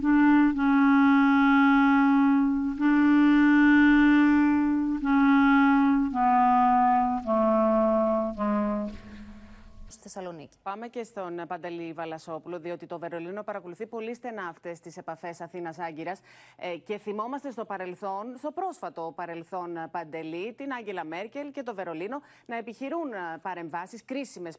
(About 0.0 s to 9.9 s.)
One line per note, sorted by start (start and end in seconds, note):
0.00 0.54 D4
0.54 2.76 C#4
2.77 4.99 D4
5.01 6.11 C#4
6.11 7.22 B3
7.23 8.34 A3
8.34 8.90 G#3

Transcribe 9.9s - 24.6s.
στη Θεσσαλονίκη. Πάμε και στον Παντελή Βαλασόπουλο, διότι το Βερολίνο παρακολουθεί πολύ στενά αυτές τις επαφές Αθήνα-Άγκυρα. Ε, και θυμόμαστε στο παρελθόν, στο πρόσφατο το παρελθόν Παντελή, την Άγγελα Μέρκελ και το Βερολίνο να επιχειρούν παρεμβάσεις, κρίσιμες